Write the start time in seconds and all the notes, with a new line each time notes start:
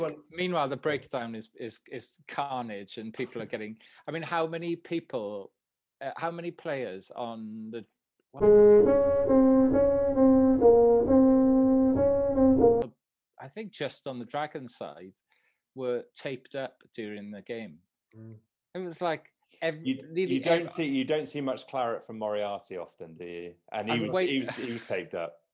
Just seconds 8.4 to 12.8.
8.40 G#3
8.85 C#4
9.27 C4
9.72 C#4
10.15 C4
10.61 A#3
11.07 C4
11.95 C#4
12.35 C4
12.60 A#3